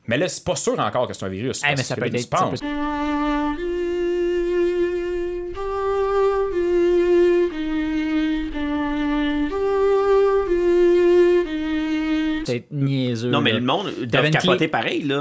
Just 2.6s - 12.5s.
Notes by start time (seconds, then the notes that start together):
2.61 D4
3.57 F4
5.55 G4
6.52 F4
7.51 D#4
8.53 D4
9.50 G4
10.46 F4
11.45 D#4